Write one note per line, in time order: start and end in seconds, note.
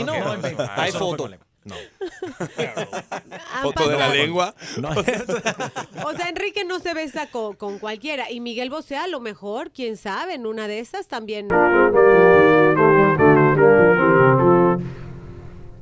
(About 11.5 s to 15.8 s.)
11.50 11.72 A#3
11.50 11.71 D4
11.50 11.92 F4
11.50 11.91 A#4
11.71 11.92 G#3
11.71 11.91 C4
11.91 12.12 G3
11.91 12.73 A#3
11.91 12.54 G4
11.91 12.76 D5
12.12 12.33 F3
12.33 13.15 D#3
12.55 12.75 F#4
12.75 12.94 A3
12.75 13.16 G4
12.75 13.17 C5
12.94 13.15 G3
13.15 13.54 D3
13.15 13.56 A3
13.15 13.56 F#4
13.15 13.36 D5
13.36 13.56 C5
13.54 13.74 G3
13.54 13.96 A#3
13.54 13.97 D4
13.54 14.38 A#4
13.77 13.98 F3
13.96 14.18 E3
13.96 14.78 C4
13.96 14.40 G4
14.18 14.38 C3
14.38 14.81 F3
14.38 14.82 F4
14.38 14.79 A4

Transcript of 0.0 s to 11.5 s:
no, no, hay no fue foto. No. Han Foto de la lengua. No. O sea, Enrique no se besa con, con cualquiera. Y Miguel Bosé, a lo mejor, quién sabe, en una de esas también